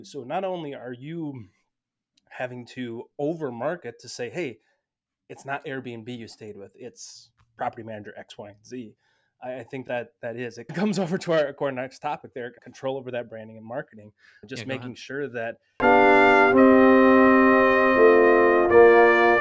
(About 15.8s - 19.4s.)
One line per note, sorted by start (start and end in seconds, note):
15.80 16.52 B3
15.80 16.52 D4
15.80 17.95 G4
15.80 16.54 F5
16.52 18.69 C4
16.52 17.96 C4
16.52 18.70 D#5
17.95 18.68 A3
17.95 19.39 F4
18.70 19.40 A#3
18.70 19.40 D5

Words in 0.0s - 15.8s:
So not only are you having to over market to say, hey, it's not Airbnb you stayed with, it's property manager X, Y, and Z. I think that that is. It comes over to our, our next topic there control over that branding and marketing, just yeah, making sure that